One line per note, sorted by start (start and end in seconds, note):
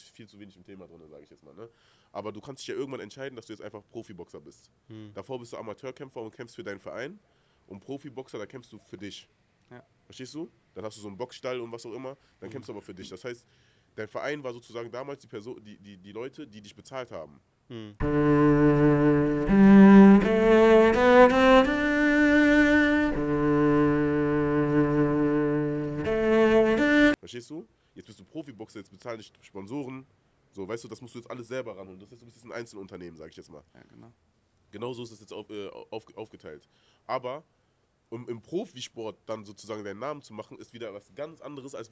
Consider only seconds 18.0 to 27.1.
18.01 19.47 D3
19.48 20.22 G3
20.23 20.94 A3
20.94 21.30 B3
21.30 21.65 C4
21.65 23.11 D4
23.15 26.04 D3
26.04 26.77 A3
26.78 27.14 D4